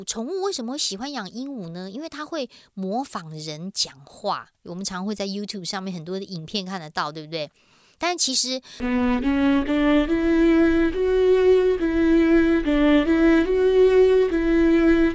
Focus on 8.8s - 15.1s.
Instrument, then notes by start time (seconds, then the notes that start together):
viola
8.80 B3
9.22 C#4
9.66 D4
10.07 E4
10.93 F#4
11.79 E4
12.64 D4
13.06 E4
13.44 F#4
14.30 E4